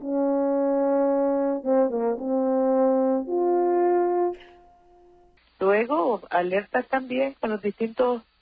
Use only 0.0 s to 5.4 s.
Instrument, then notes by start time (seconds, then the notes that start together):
horn
0.00 C#4
1.63 C4
1.89 A#3
2.18 C4
3.27 F4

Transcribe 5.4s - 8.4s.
Luego, alerta también con los distintos